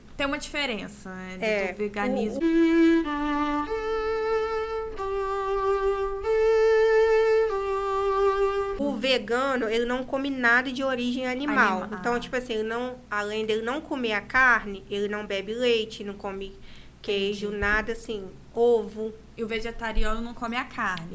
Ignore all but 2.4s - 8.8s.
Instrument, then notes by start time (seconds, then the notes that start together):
viola
2.40 E4
3.04 D4
3.66 A4
4.97 G4
6.24 A4
7.49 G4